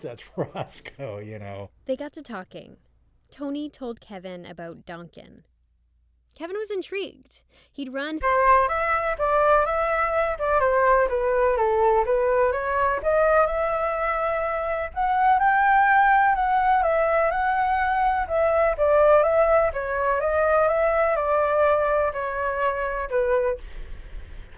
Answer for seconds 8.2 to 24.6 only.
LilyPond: \new Staff \with { instrumentName = "flute" } { \time 4/4 \tempo 4 = 125 c''4 e''4 d''4 e''4~ | e''8 d''8 c''4 b'4 a'4 | b'4 cis''4 dis''4 e''4~ | e''2 fis''4 g''4~ |
g''4 fis''4 e''4 fis''4~ | fis''4 e''4 d''4 e''4 | cis''4 dis''4 e''4 d''4~ | d''4 cis''2 b'4 | }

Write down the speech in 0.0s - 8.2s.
that's Roscoe, you know. They got to talking. Tony told Kevin about Donkin. Kevin was intrigued. He'd run